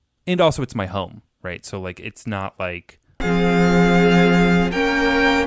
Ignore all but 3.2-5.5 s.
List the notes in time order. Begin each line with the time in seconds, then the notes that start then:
3.20 F3 C4 G#4 F5
4.71 A#3 C#4 A#4 G5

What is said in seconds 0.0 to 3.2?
and also it's my home right so like it's not like